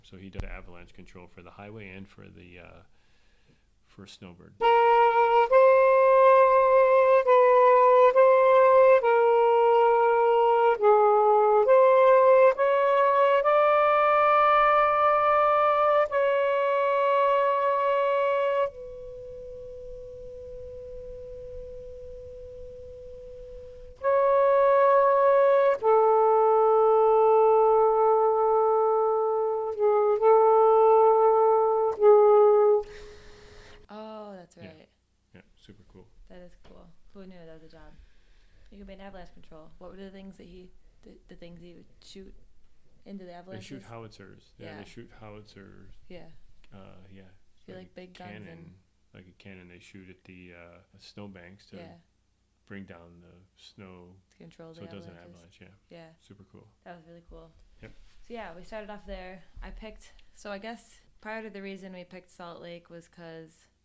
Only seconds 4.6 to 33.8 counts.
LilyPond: \new Staff \with { instrumentName = "saxophone" } { \time 4/4 \tempo 4 = 68 ais'4 c''2 b'4 | c''4 ais'2 gis'4 | c''4 cis''4 d''2~ | d''4 cis''2. |
b'1~ | b'2 cis''2 | a'1~ | a'8 gis'8 a'2 gis'4 | }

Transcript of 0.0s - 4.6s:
So he does avalanche control for the highway and for the uh, for Snowbird.